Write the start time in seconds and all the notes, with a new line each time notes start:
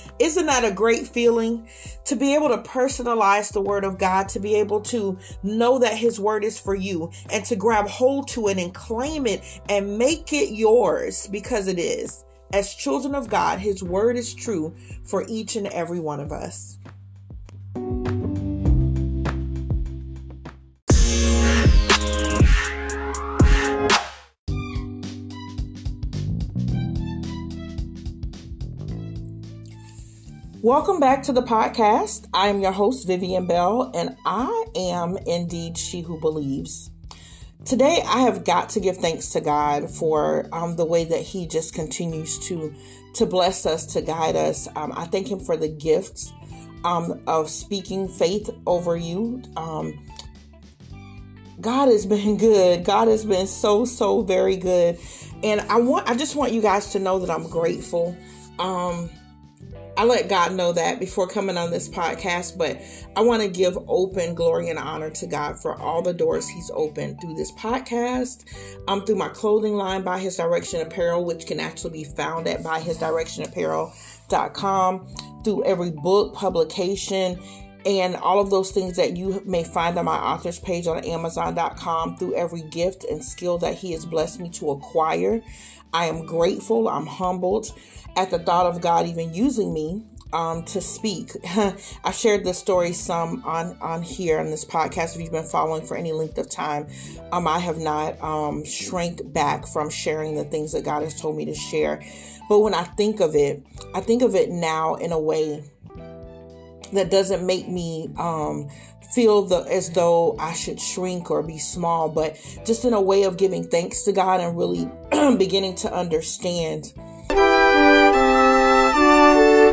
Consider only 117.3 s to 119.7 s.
117.30 G4 B4
117.36 E4 G5
117.73 D4
118.12 C4 E5 A5
118.93 D4 F#4 D5
119.34 A4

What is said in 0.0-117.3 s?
isn't that a great feeling to be able to personalize the word of God, to be able to know that his word is for you and to grab hold to it and claim it and make it yours because it is. As children of God, his word is true for each and every one of us. Welcome back to the podcast. I am your host, Vivian Bell, and I am indeed she who believes. Today, I have got to give thanks to God for um, the way that He just continues to to bless us, to guide us. Um, I thank Him for the gifts um, of speaking faith over you. Um, God has been good. God has been so so very good, and I want I just want you guys to know that I'm grateful. Um, I let God know that before coming on this podcast, but I want to give open glory and honor to God for all the doors He's opened through this podcast, um, through my clothing line by His Direction Apparel, which can actually be found at byhisdirectionapparel.com, through every book, publication, and all of those things that you may find on my author's page on Amazon.com, through every gift and skill that He has blessed me to acquire. I am grateful. I'm humbled at the thought of God even using me um, to speak. I've shared this story some on on here on this podcast. If you've been following for any length of time, um, I have not um, shrank back from sharing the things that God has told me to share. But when I think of it, I think of it now in a way that doesn't make me um, feel the, as though I should shrink or be small, but just in a way of giving thanks to God and really beginning to understand